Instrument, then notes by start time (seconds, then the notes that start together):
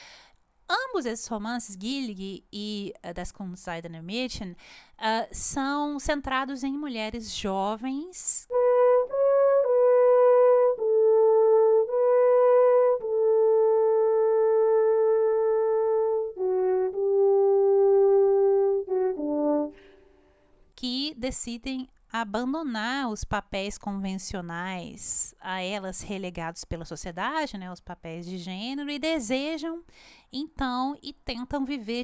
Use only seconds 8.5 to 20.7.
horn
8.50 B4
9.09 C#5
9.64 B4
10.78 A4
11.87 B4
13.00 A4
16.36 F#4
16.92 G4
18.87 F#4
19.16 D4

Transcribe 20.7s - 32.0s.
que decidem abandonar os papéis convencionais a elas relegados pela sociedade, né, os papéis de gênero, e desejam então e tentam viver